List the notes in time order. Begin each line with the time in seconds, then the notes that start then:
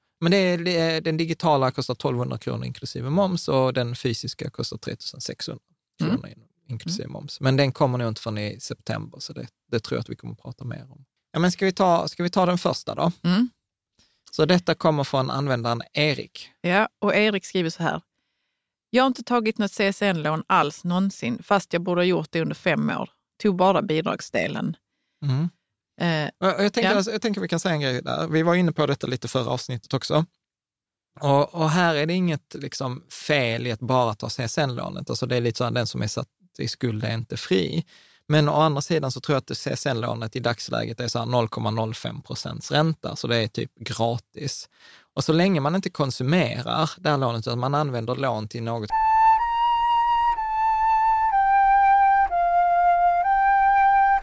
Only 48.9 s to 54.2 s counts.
48.90 A5
49.38 A#5
50.35 A5
51.31 G5
52.29 F5
53.22 G5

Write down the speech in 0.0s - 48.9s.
men det är, det är, den digitala kostar 1200 kronor inklusive moms och den fysiska kostar 3600 Mm. kronor in- inklusive moms. Men den kommer nog inte förrän i september, så det, det tror jag att vi kommer att prata mer om. Ja, men ska vi ta, ska vi ta den första då? Mm. Så detta kommer från användaren Erik. Ja, och Erik skriver så här. Jag har inte tagit något CSN-lån alls någonsin, fast jag borde ha gjort det under fem år. Tog bara bidragsdelen. Mm. Eh, Jag tänker, Ja. alltså, jag tänker vi kan säga en grej där. Vi var inne på detta lite förra avsnittet också. Och, och här är det inget liksom, fel i att bara ta CSN-lånet. Alltså det är lite så att den som är satt i skuld är inte fri. Men å andra sidan så tror jag att CSN-lånet i dagsläget är så här 0,05 procents ränta, så det är typ gratis. Och så länge man inte konsumerar det här lånet, utan man använder lån till något